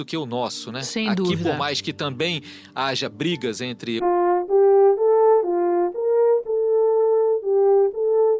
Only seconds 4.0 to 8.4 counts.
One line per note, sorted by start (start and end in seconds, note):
4.00 4.47 F4
4.48 4.97 G4
4.97 5.43 A4
5.43 5.92 F4
5.94 6.43 A#4
6.45 7.42 A4
7.42 7.91 G4
7.93 8.40 A4